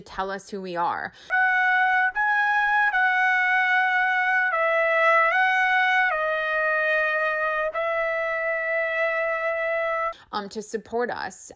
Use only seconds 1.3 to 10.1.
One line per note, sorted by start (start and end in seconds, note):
1.30 2.10 F#5
2.14 2.92 G#5
2.92 4.51 F#5
4.51 5.31 E5
5.31 6.10 F#5
6.10 7.70 D#5
7.73 10.13 E5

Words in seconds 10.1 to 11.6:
um, to support us.